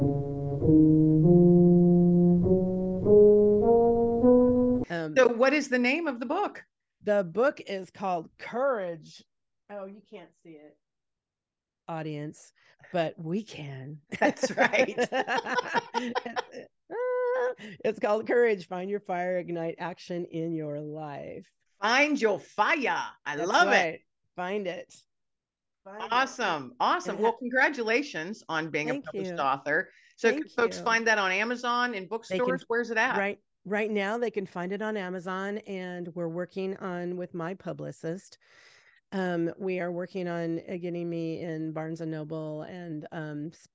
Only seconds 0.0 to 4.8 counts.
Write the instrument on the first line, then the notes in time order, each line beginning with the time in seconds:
tuba
0.00 C#3
0.64 D#3
1.23 F3
2.43 F#3
3.04 G#3
3.61 A#3
4.21 B3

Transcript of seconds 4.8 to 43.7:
Um, so what is the name of the book the book is called Courage. Oh, you can't see it, audience, but we can. That's right. it's called Courage. Find your fire, ignite action in your life. Find your fire. I That's love right. it. Find it. Find awesome. It. Awesome. well, congratulations on being a published you. author. So, Thank can folks you. find that on Amazon in bookstores? Can, Where's it at? Right right now they can find it on Amazon and we're working on with my publicist. Um, we are working on uh, getting me in Barnes and Noble and um,